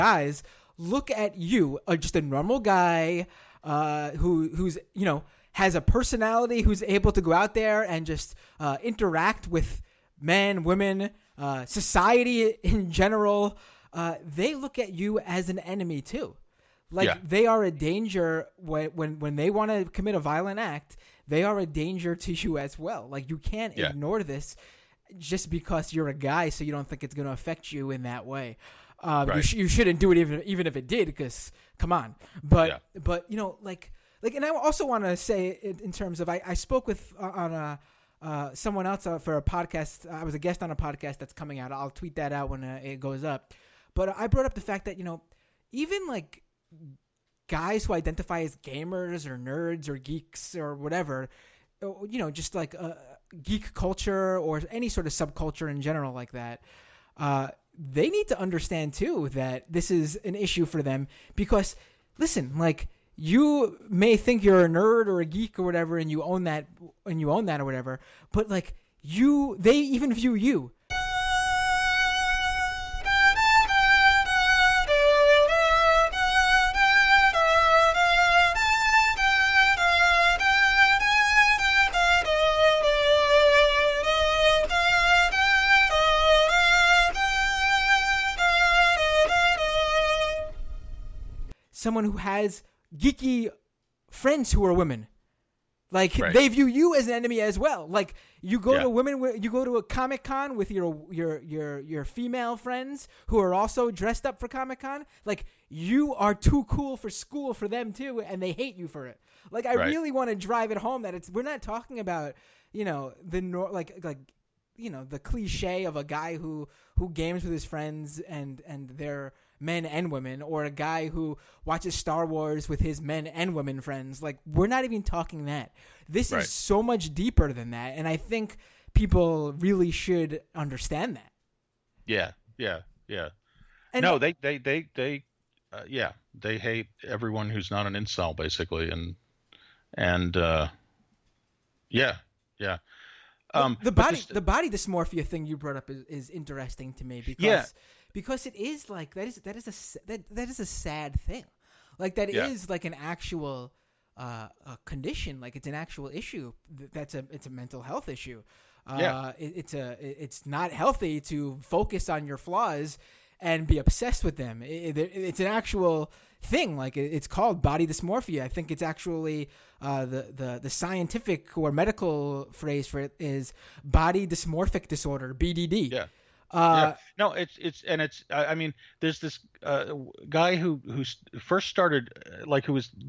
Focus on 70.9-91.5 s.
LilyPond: \new Staff \with { instrumentName = "violin" } { \time 4/4 \tempo 4 = 98 fis''2.~ fis''8 g''8 | a''8 g''4 fis''4 d''4 e''8~ | e''8 fis''4 g''4 e''4 f''8~ | f''8 a''4 g''4 f''4 g''8~ |
g''8 gis''4 g''8 f''8 dis''4 d''8~ | d''4. dis''4 f''4 g''8~ | g''8 dis''4 f''4 g''4.~ | g''8 f''4 dis''8 f''8 dis''4. | }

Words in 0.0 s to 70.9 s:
guys look at you, uh, just a normal guy uh, who who's you know has a personality, who's able to go out there and just uh, interact with men, women, uh, society in general. Uh, they look at you as an enemy too. Like Yeah. they are a danger when when when they want to commit a violent act. They are a danger to you as well. Like you can't Yeah. ignore this just because you're a guy, so you don't think it's going to affect you in that way. Um, you, sh- you shouldn't do it even even if it did, because come on. But Yeah. but you know like like, and I also want to say in, in terms of I, I spoke with uh, on a. Uh, someone else uh, for a podcast. I was a guest on a podcast that's coming out. I'll tweet that out when uh, it goes up. But I brought up the fact that you know, even like guys who identify as gamers or nerds or geeks or whatever, uh, you know, just like uh, geek culture or any sort of subculture in general like that, uh, they need to understand too that this is an issue for them because, listen, like you may think you're a nerd or a geek or whatever, and you own that, and you own that or whatever, but like you, they even view you,